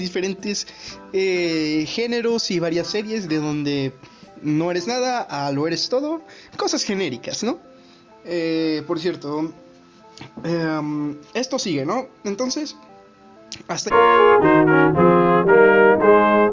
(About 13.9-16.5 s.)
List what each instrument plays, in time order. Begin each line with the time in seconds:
13.90 tuba A#3, trombone F4, horn A#4, trumpet C#5
14.16 horn G#4
14.40 tuba D#3, trombone D#4, horn F#4, trumpet C5
14.65 trombone C#4, trumpet A#4
14.92 tuba F3, trombone C4, horn F4, trumpet G#4
15.43 tuba G3, trombone A#3, horn D#4, trumpet A#4
16.00 tuba G#3, trombone G#3, trumpet C5